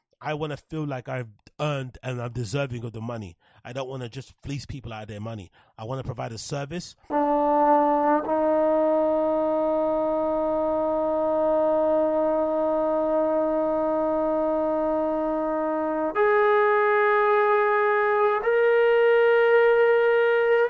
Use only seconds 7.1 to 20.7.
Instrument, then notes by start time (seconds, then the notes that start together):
trombone
7.10 D4
8.25 D#4
16.15 G#4
18.43 A#4